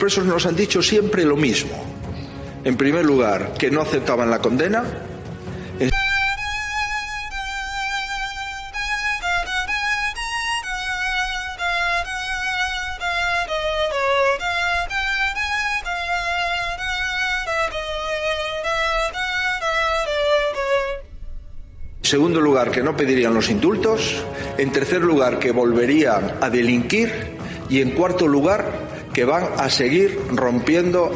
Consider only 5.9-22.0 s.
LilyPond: \new Staff \with { instrumentName = "violin" } { \time 4/4 \tempo 4 = 127 g''4 gis''2 g''4~ | g''2 gis''4 f''8 fis''8 | gis''4 ais''4 fis''2 | f''4 fis''2 f''4 |
dis''4 cis''4 f''4 g''4 | gis''4 f''2 fis''4~ | fis''8 e''8 dis''2 e''4 | fis''4 e''4 d''4 cis''4 | }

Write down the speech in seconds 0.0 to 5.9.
presos nos han dicho siempre lo mismo. En primer lugar, que no aceptaban la condena. En